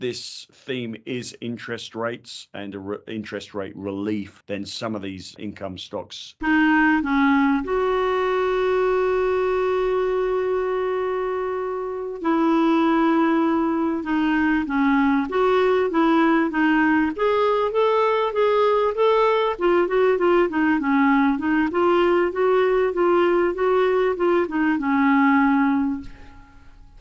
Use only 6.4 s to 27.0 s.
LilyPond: \new Staff \with { instrumentName = "clarinet" } { \time 4/4 \tempo 4 = 98 dis'4 cis'4 fis'2~ | fis'1~ | fis'4. e'2~ e'8~ | e'8 dis'4 cis'4 fis'4 e'8~ |
e'8 dis'4 gis'4 a'4 gis'8~ | gis'8 a'4 f'8 fis'8 f'8 dis'8 cis'8~ | cis'8 dis'8 f'4 fis'4 f'4 | fis'4 f'8 dis'8 cis'2 | }